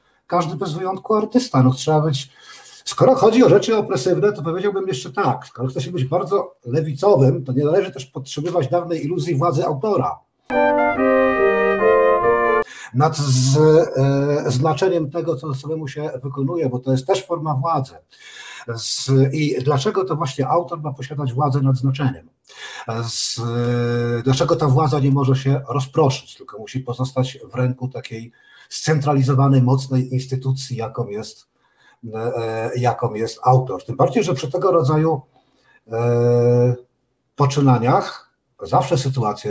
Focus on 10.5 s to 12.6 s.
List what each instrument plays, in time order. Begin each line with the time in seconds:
10.50 tuba B3, trombone D4, horn D5, trumpet G5
10.77 trumpet F5
10.95 tuba C4, trombone G4, horn C5, trumpet D#5
11.35 tuba G3, horn A#4
11.79 tuba A3, trombone F4, horn C5
12.21 tuba A#3, horn A#4, trumpet D5
12.45 horn A4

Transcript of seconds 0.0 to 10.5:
każdy bez wyjątku artysta. No, trzeba być Skoro chodzi o rzeczy opresywne, to powiedziałbym jeszcze tak, skoro chce się być bardzo lewicowym, to nie należy też podtrzymywać dawnej iluzji władzy autora